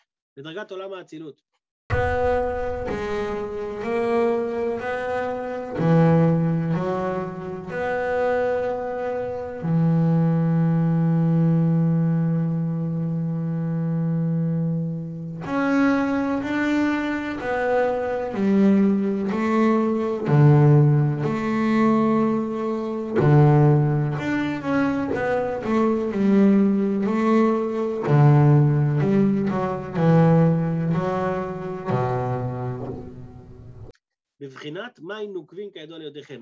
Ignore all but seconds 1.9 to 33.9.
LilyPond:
\new Staff \with { instrumentName = "double bass" } { \time 4/4 \tempo 4 = 62 b4 gis4 ais4 b4 | e4 fis4 b2 | e1~ | e2 cis'4 d'4 |
b4 g4 a4 d4 | a2 d4 d'8 cis'8 | b8 a8 g4 a4 d4 | g8 fis8 e4 fis4 b,4 | }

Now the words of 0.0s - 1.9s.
לדרגת עולם האצילות.